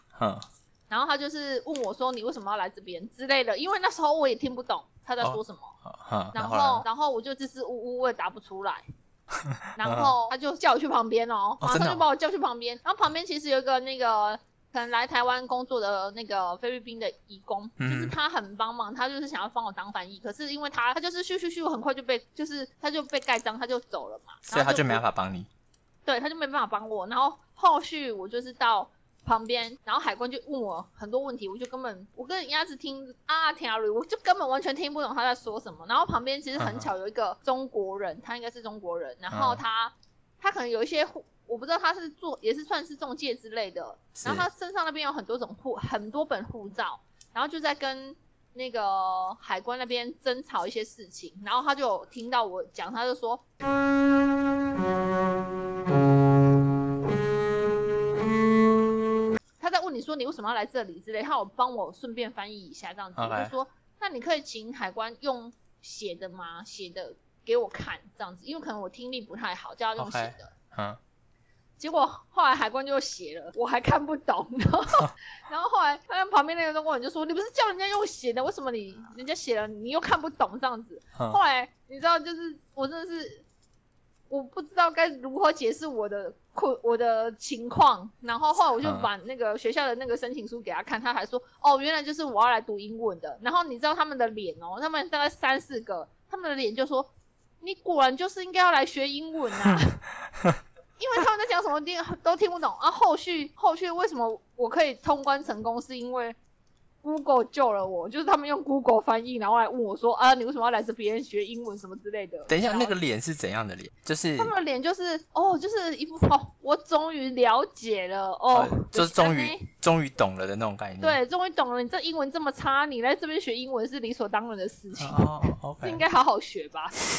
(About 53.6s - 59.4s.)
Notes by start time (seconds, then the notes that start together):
53.60 C#4
54.75 F#3
55.89 C#3
57.09 G#3
58.20 A3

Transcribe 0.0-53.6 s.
嗯，然后他就是问我说：“你为什么要来这边之类的？”因为那时候我也听不懂。他在说什么？然后，然后我就支支吾吾，我也答不出来。然后他就叫我去旁边哦，马上就把我叫去旁边。然后旁边其实有一个那个可能来台湾工作的那个菲律宾的义工，就是他很帮忙，他就是想要帮我当翻译。可是因为他他就是咻咻咻，很快就被就是他就被盖章，他就走了嘛。所以他就没办法帮你。对，他就没办法帮我。然后后续我就是到。旁边，然后海关就问我很多问题，我就根本我跟鸭子听啊听啊我就根本完全听不懂他在说什么。然后旁边其实很巧有一个中国人，他应该是中国人，然后他他可能有一些护，我不知道他是做也是算是中介之类的。然后他身上那边有很多种护，很多本护照，然后就在跟那个海关那边争吵一些事情。然后他就听到我讲，他就说